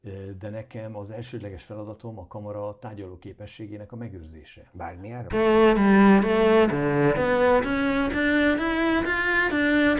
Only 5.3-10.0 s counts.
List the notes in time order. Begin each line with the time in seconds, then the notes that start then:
5.31 A3
5.76 G3
6.22 A3
6.70 D3
7.16 B3
7.63 C#4
8.13 D4
8.58 E4
9.05 F4
9.50 D4